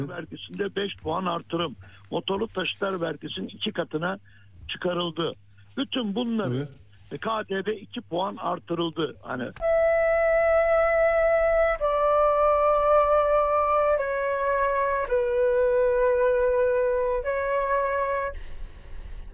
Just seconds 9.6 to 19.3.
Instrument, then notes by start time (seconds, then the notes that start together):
flute
9.60 E5
11.79 D5
13.97 C#5
15.08 B4
17.24 C#5